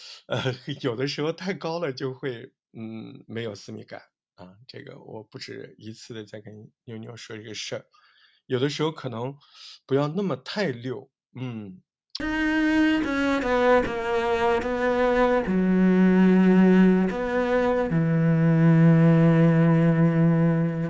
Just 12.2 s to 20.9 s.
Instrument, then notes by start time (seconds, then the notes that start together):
cello
12.20 D#4
13.04 C#4
13.42 B3
13.85 A#3
14.62 B3
15.46 F#3
17.10 B3
17.90 E3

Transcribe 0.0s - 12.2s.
呃，有的时候太高了就会，嗯，没有私密感啊。这个我不止一次的在跟妞妞说这个事儿，有的时候可能不要那么太溜，嗯，